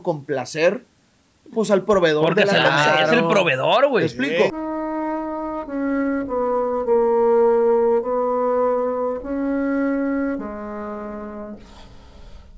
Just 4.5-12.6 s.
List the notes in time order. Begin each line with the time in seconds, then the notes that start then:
4.50 D#4
5.66 C#4
6.27 B3
6.85 A#3
8.02 B3
9.22 C#4
10.38 G#3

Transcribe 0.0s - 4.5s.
complacer pues al proveedor Porque de la se lo casa. merece el proveedor, güey. ¿Me explico?